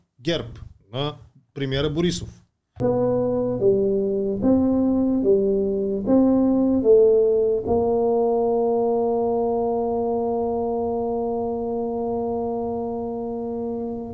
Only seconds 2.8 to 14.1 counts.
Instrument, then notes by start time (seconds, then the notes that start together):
tuba
2.80 B3
3.59 G3
4.42 C4
5.23 G3
6.06 C4
6.82 A3
7.66 A#3